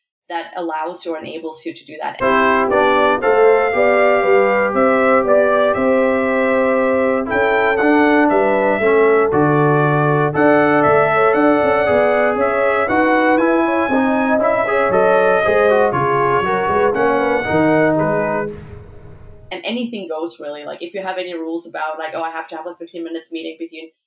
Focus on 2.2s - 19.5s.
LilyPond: <<
  \new Staff \with { instrumentName = "trumpet" } { \time 4/4 \tempo 4 = 118 c''4 d''4 f''2~ | f''4 e''4 d''4 e''4~ | e''2 g''4 fis''4 | e''2 d''2 |
fis''4 e''4 fis''2 | e''4 fis''4 gis''2 | e''4 dis''2 cis''4~ | cis''4 fis''2 b'4 | }
  \new Staff \with { instrumentName = "horn" } { \time 4/4 g'2 c''4 d''4 | b'4 c''4 d''4 c''4~ | c''2 a'2 | b'4 a'2. |
d''4. cis''8 d''2 | cis''4 b'4. cis''8 dis''4~ | dis''8 cis''4. c''4 gis'4 | ais'8 b'8 cis''8 b'8 ais'4 gis'4 | }
  \new Staff \with { instrumentName = "trombone" } { \time 4/4 e'4 d'4 a'4 g'4~ | g'1~ | g'2 e'4 d'4~ | d'4 cis'4 fis'2 |
a'2. gis'4~ | gis'4 fis'4 e'4 dis'4 | e'8 gis'8 a'4 gis'8 fis'8 f'4 | fis'4 cis'4 dis'2 | }
  \new Staff \with { instrumentName = "tuba" } { \time 4/4 c'4 b4 a4 b4 | g4 c'4 b4 c'4~ | c'2 cis'4 d'4 | g4 a4 d2 |
d'4 a4 d'8 cis'8 b4 | cis'4 dis'4 e'4 c'4 | cis'4 fis4 gis4 cis4 | fis8 gis8 ais4 dis4 gis4 | }
>>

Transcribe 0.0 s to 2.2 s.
that allows you or enables you to do that.